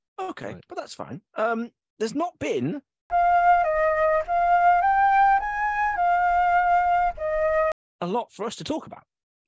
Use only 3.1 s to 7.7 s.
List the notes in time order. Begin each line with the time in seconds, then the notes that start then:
3.10 F5
3.63 D#5
4.27 F5
4.81 G5
5.39 G#5
5.96 F5
7.17 D#5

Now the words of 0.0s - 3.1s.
Okay, Right. but that's fine. Um, there's not been